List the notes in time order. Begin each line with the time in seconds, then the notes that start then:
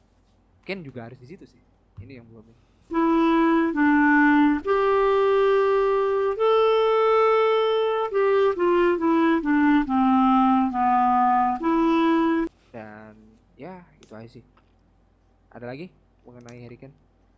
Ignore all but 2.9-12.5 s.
2.90 E4
3.73 D4
4.64 G4
6.36 A4
8.11 G4
8.56 F4
8.98 E4
9.41 D4
9.85 C4
10.70 B3
11.60 E4